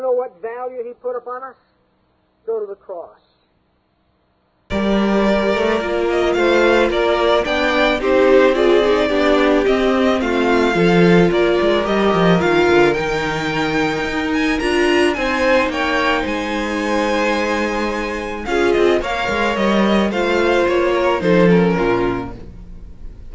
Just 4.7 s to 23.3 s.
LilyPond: <<
  \new Staff \with { instrumentName = "violin" } { \time 4/4 \tempo 4 = 109 d''2~ d''8 dis''8 f''4 | d''4 g''4 c''4 d''4~ | d''4 dis''4 f''2 | d''4 dis''4 f''4 g''4~ |
g''4. gis''8 ais''4 gis''4 | g''4 gis''2.~ | gis''4 f''8 dis''8 f''4 dis''4 | f''4 cis''4 c''8 ais'4. | }
  \new Staff \with { instrumentName = "violin" } { \time 4/4 ais'2. c''4 | ais'4 d''4 g'4 gis'4 | g'2 f'4 a'4 | ais'1~ |
ais'2. c''4 | cis''4 c''2.~ | c''4 gis'4 cis''2 | c''4. ais'8 a'4 f'4 | }
  \new Staff \with { instrumentName = "viola" } { \time 4/4 g'2 f'2~ | f'4 d'4 dis'4 f'8 dis'8 | d'4 c'2 f'4~ | f'4 g'4 f'4 dis'4~ |
dis'2 f'4 dis'4~ | dis'1~ | dis'4 f'4 ais'2 | f'2 dis'8 cis'4. | }
  \new Staff \with { instrumentName = "cello" } { \time 4/4 g4. a8 ais4 a4 | ais4 b4 c'2 | b4 c'4 a4 f4 | ais8 gis8 g8 f8 dis8 d8 dis4~ |
dis4 dis'4 d'4 c'4 | ais4 gis2.~ | gis4 cis'8 c'8 ais8 gis8 g4 | a4 ais4 f4 ais,4 | }
>>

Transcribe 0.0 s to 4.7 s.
to know what value He put upon us? Go to the cross.